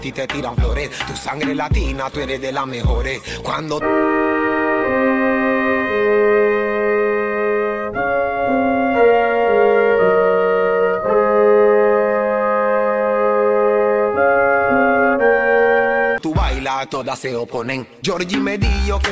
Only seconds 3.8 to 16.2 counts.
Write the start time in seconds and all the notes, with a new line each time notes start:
3.80 D#4 G4 A#4 D#5
4.83 C4 C5
5.87 G#3 G#4
7.93 C#4 C#5 F5
8.47 C4
8.94 A#3 A#4
9.46 G#3
9.97 F#3 D#5
11.02 G#3 G#4 C5
14.13 C#4 C#5 F5
14.69 C4
15.17 A#3 A#4 G5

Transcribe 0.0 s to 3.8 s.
ti te tiran flores. Tu sangre latina, tú eres de las mejores. Cuando